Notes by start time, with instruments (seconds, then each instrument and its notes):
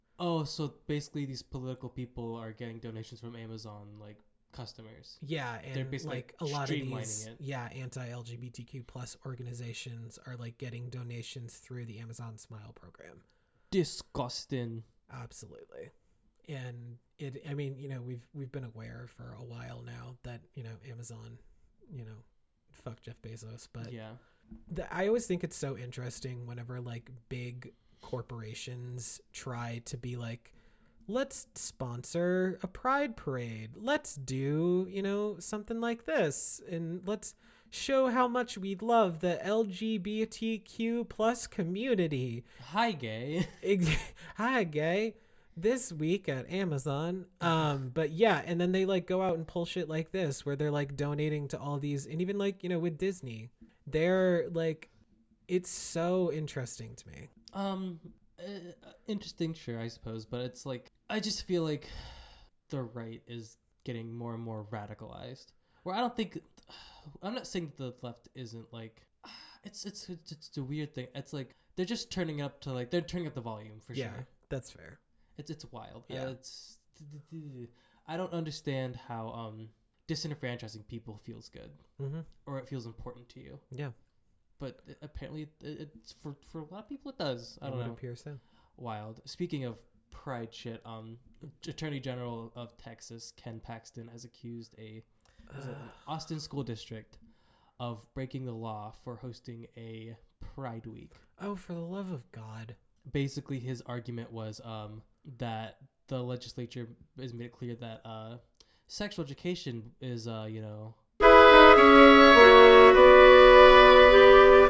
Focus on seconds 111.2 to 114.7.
111.20 bassoon E4, clarinet G#4, oboe B4, flute E5
111.51 bassoon D#4
111.77 bassoon C#4, oboe C#5
112.34 bassoon A#3, clarinet F#4
112.93 bassoon B3, oboe B4, flute D5
114.10 clarinet G4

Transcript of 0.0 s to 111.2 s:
Oh, so basically, these political people are getting donations from Amazon, like customers. Yeah, and basically like a lot of streamlining these, it. yeah, anti-LGBTQ plus organizations are like getting donations through the Amazon Smile program. Disgusting. Absolutely. And it I mean, you know, we've we've been aware for a while now that, you know, Amazon, you know, fuck Jeff Bezos, but Yeah. the, I always think it's so interesting whenever like big corporations try to be like let's sponsor a pride parade. Let's do, you know, something like this and let's show how much we love the LGBTQ plus community. Hi, gay. Hi, gay. This week at Amazon. Um, but yeah, and then they like go out and pull shit like this where they're like donating to all these and even like, you know, with Disney. They're like it's so interesting to me. Um, uh, interesting, sure, I suppose, but it's like I just feel like the right is getting more and more radicalized. Where I don't think I'm not saying the left isn't like it's it's it's, it's a weird thing. It's like they're just turning up to like they're turning up the volume for Yeah, sure. that's fair. It's it's wild. Yeah. Uh, it's I don't understand how um disenfranchising people feels good Mm-hmm. or it feels important to you. Yeah, But it- apparently, it, it's for for a lot of people it does. I don't would know. appear so. Wild. Speaking of pride shit, um, Attorney General of Texas Ken Paxton has accused a it Austin school district of breaking the law for hosting a Pride Week. Oh, for the love of God. Basically, his argument was um that the legislature has made it clear that uh sexual education is uh you know